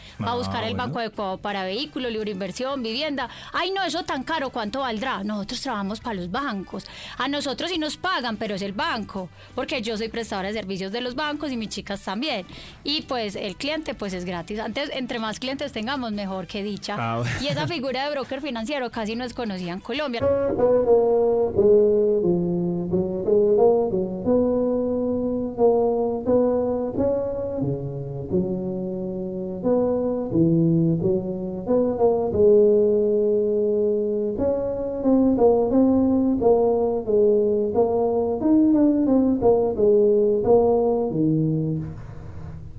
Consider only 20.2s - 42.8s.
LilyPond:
\new Staff \with { instrumentName = "tuba" } { \time 4/4 \tempo 4 = 89 cis'8 b8 ais4 gis4 f4 | fis8 gis8 ais8 fis8 b2 | ais4 b4 cis'4 cis4 | fis2 b4 e4 |
fis4 b8 ais8 gis2~ | gis4 cis'4 c'8 ais8 c'4 | ais4 gis4 ais4 dis'8 d'8 | c'8 ais8 gis4 ais4 dis4 | }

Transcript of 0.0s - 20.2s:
Va a Ah, buscar el bueno. banco adecuado para vehículo, libre inversión, vivienda. Ay, no, eso tan caro, ¿cuánto valdrá? Nosotros trabajamos para los bancos. A nosotros sí nos pagan, pero es el banco, porque yo soy prestadora de servicios de los bancos y mis chicas también. Y pues el cliente pues es gratis. Antes, entre más clientes tengamos, mejor que dicha. Ah, bueno. Y esa figura de broker financiero casi no es conocida en Colombia.